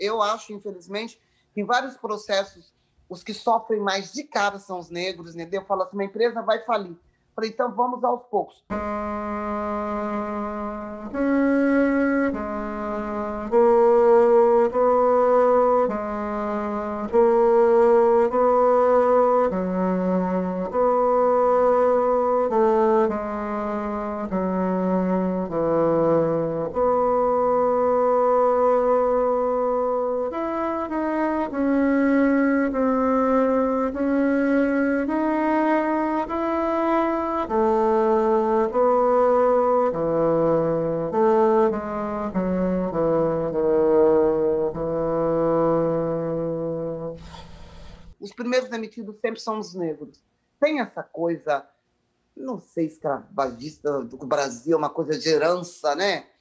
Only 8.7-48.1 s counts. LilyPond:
\new Staff \with { instrumentName = "bassoon" } { \time 4/4 \tempo 4 = 50 gis2 cis'4 gis4 | ais4 b4 gis4 ais4 | b4 fis4 b4. a8 | gis4 fis4 e4 b4~ |
b2 e'8 dis'8 cis'4 | c'4 cis'4 dis'4 e'4 | a4 b4 e4 a8 gis8 | fis8 e8 dis4 e2 | }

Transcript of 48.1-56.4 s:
Os primeiros demitidos sempre são os negros. Tem essa coisa, não sei, escravagista do Brasil, uma coisa de herança, né?